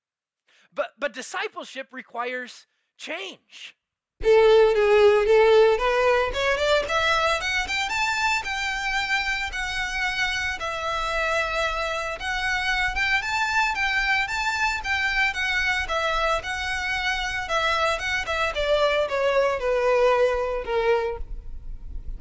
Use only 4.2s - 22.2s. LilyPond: \new Staff \with { instrumentName = "violin" } { \time 4/4 \tempo 4 = 113 a'4 gis'4 a'4 b'4 | cis''8 d''8 e''4 fis''8 g''8 a''4 | g''2 fis''2 | e''2. fis''4~ |
fis''8 g''8 a''4 g''4 a''4 | g''4 fis''4 e''4 fis''4~ | fis''4 e''4 fis''8 e''8 d''4 | cis''4 b'2 ais'4 | }